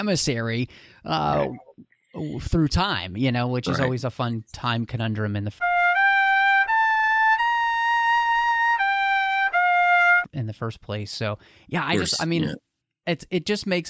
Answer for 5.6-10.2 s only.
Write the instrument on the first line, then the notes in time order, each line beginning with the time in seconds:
trumpet
5.60 F5
5.95 G5
6.67 A5
7.38 A#5
8.78 G5
9.52 F5